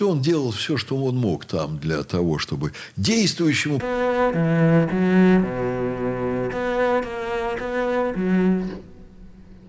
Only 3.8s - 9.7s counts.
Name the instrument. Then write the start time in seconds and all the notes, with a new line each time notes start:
cello
3.80 B3
4.33 E3
4.91 F#3
5.42 B2
6.51 B3
7.03 A#3
7.59 B3
8.15 F#3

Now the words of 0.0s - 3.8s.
он делал все, что он мог там для того, чтобы действующему